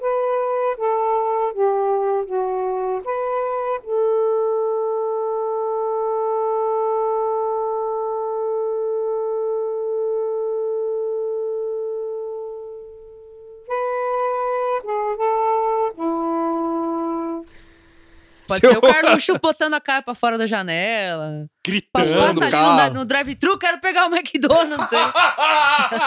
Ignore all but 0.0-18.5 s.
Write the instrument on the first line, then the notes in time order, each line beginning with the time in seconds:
saxophone
0.00 B4
0.77 A4
1.52 G4
2.25 F#4
3.04 B4
3.83 A4
13.67 B4
14.83 G#4
15.16 A4
15.94 E4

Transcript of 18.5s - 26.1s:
pode ser ser o Carluxo botando a cara pra fora da janela. Gritando. Passa ali no, no drive-thru, quero pegar o McDonald's.